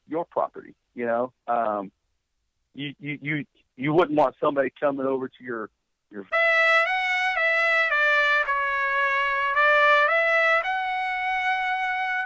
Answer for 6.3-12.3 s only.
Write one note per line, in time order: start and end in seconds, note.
6.31 6.86 E5
6.86 7.36 F#5
7.36 7.90 E5
7.90 8.44 D5
8.46 9.54 C#5
9.54 10.08 D5
10.08 10.62 E5
10.63 12.25 F#5